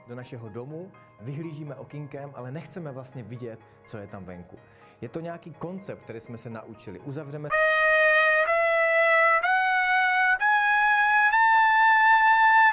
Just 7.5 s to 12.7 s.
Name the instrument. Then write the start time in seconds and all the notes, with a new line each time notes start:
trumpet
7.50 D#5
8.46 E5
9.42 F#5
10.39 G#5
11.31 A5